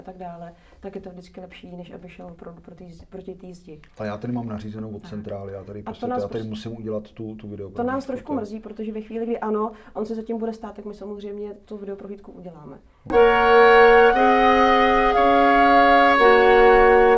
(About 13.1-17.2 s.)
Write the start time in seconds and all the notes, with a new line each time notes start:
13.10 A#3 A#4 C#5 F#5
14.12 C4 G#4 D#5
15.12 C#4 C#5 F5
16.17 A#3 F#4 F#5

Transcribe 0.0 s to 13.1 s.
a tak dále, tak je to vždycky lepší, než aby šel opravdu proti, proti té zdi. Ale já tady mám nařízenou od centrály, já tady, to prostě, nás já tady musím udělat tu, tu video. To nás trošku mrzí, protože ve chvíli, kdy ano, on se zatím bude stát, tak my samozřejmě tu videoprohlídku uděláme.